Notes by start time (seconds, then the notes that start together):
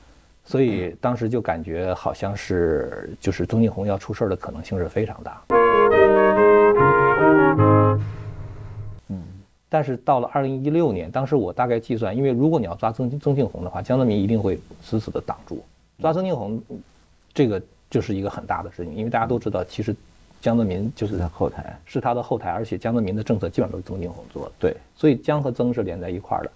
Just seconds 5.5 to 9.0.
5.50 A#3 F4 A#4 C#5
5.71 G#3
5.90 G3 D#4 D#5
6.15 C#5
6.35 G#3 G#4 C5
6.75 C#3 F4 A#4
7.15 D#3 D#4 G4
7.36 C#4
7.55 G#2 C4 D#4 G#4